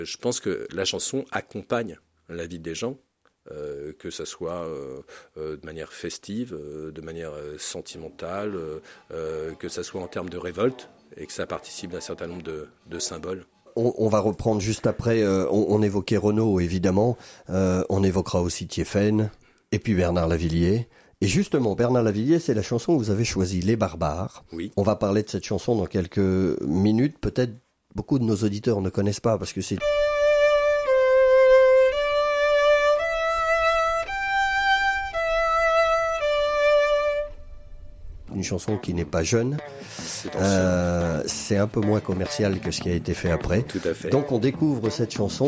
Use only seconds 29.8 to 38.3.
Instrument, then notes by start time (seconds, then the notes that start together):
violin
29.80 D5
30.86 C5
31.91 D5
32.98 E5
34.07 G5
35.13 E5
36.20 D5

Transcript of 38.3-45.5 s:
une chanson qui n'est pas jeune. Euh, c'est un peu moins commercial que ce qui a été fait après. Tout à fait. Donc on découvre cette chanson,